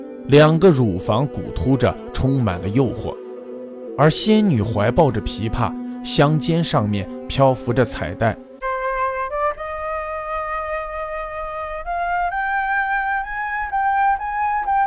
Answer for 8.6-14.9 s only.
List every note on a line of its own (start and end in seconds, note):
8.61 9.30 C5
9.30 9.53 D5
9.56 11.84 D#5
11.84 12.30 F5
12.30 13.23 G5
13.23 13.69 G#5
13.71 14.17 G5
14.18 14.65 G#5
14.65 14.87 G5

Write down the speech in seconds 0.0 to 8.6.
两个乳房鼓突着，充满了诱惑。而仙女怀抱着琵琶。香肩上面漂浮着彩带，